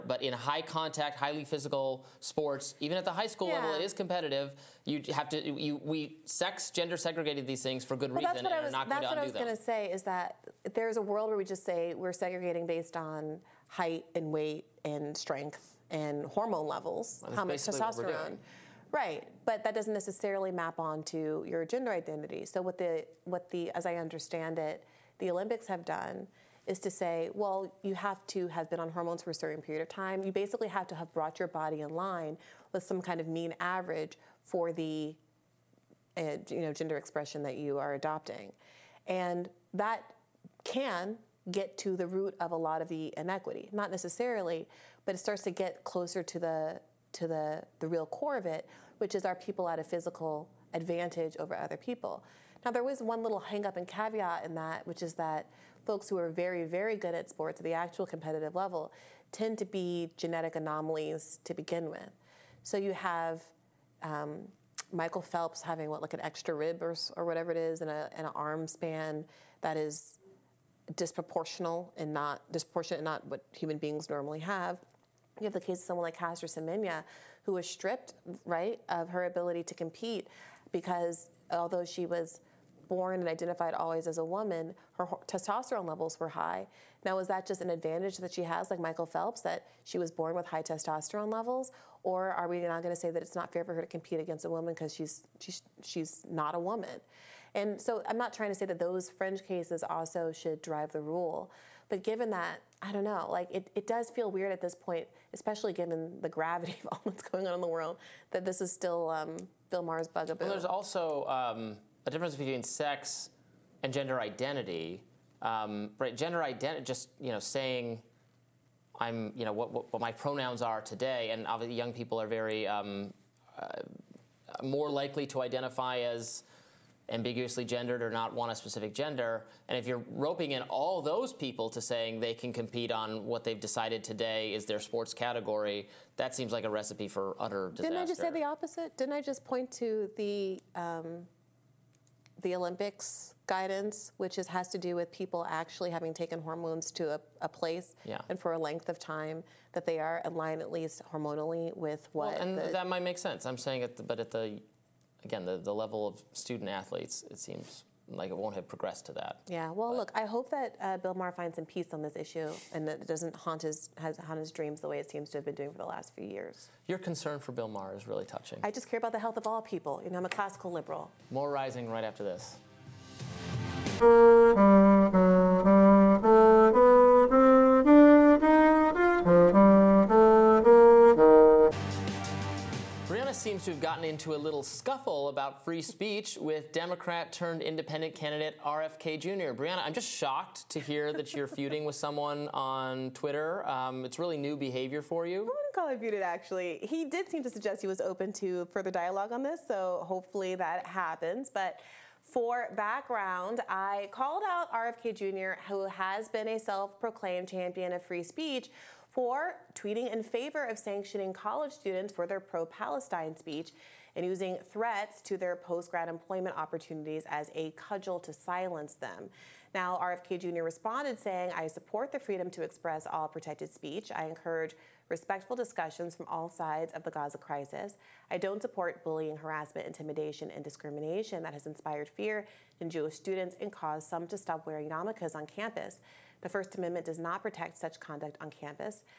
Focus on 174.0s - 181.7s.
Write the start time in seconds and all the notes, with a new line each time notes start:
174.00 A#3
174.54 G3
175.12 F#3
175.63 G3
176.22 A3
176.72 B3
177.30 C4
177.84 D4
178.40 D#4
178.94 F4
179.24 F3
179.52 G3
180.08 A3
180.63 A#3
181.15 D#3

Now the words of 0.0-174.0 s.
But in high contact, highly physical sports, even at the high school level, it is competitive. You have to. You we sex gender segregated these things for good Well, reason, that's what and I was. not That's going to what I was going to say is that there's a world where we just say we're segregating based on height and weight and strength and hormone levels, Well, how much basically what we're testosterone. Right, but that doesn't necessarily map onto your gender identity. So what the what the as I understand it, the Olympics have done is to say, well, you have to have been on hormones for a certain period of time. You basically have to have brought your body in line with some kind of mean average for the uh, you know, gender expression that you are adopting. And that can get to the root of a lot of the inequity. Not necessarily, but it starts to get closer to the to the, the real core of it, which is our people at a physical advantage over other people. Now there was one little hang up and caveat in that, which is that folks who are very, very good at sports at the actual competitive level tend to be genetic anomalies to begin with. So you have um, Michael Phelps having what, like an extra rib or, or whatever it is, and, an arm span that is disproportional and not disproportionate and not what human beings normally have. You have the case of someone like Caster Semenya, who was stripped, right, of her ability to compete because although she was born and identified always as a woman, her testosterone levels were high. Now, is that just an advantage that she has, like Michael Phelps, that she was born with high testosterone levels, or are we now going to say that it's not fair for her to compete against a woman because she's she's she's not a woman? And so, I'm not trying to say that those fringe cases also should drive the rule, but given that. I don't know. Like it, it does feel weird at this point, especially given the gravity of all that's going on in the world, that this is still um, Bill Maher's bugaboo. Well, there's also um, a difference between sex and gender identity. Um, right, gender identity, just you know, saying I'm, you know, what, what, what my pronouns are today, and obviously young people are very um, uh, more likely to identify as ambiguously gendered or not want a specific gender. And if you're roping in all those people to saying they can compete on what they've decided today is their sports category, that seems like a recipe for utter disaster. Didn't I just say the opposite? Didn't I just point to the um, the Olympics guidance, which is, has to do with people actually having taken hormones to a, a place Yeah. and for a length of time that they are in line at least hormonally with what. Well, and the- that might make sense. I'm saying at the, but at the, again, the, the level of student athletes, it seems like it won't have progressed to that. Yeah, well, look, I hope that uh, Bill Maher finds some peace on this issue and that it doesn't haunt his, has, haunt his dreams the way it seems to have been doing for the last few years. Your concern for Bill Maher is really touching. I just care about the health of all people. You know, I'm a classical liberal. More rising right after this.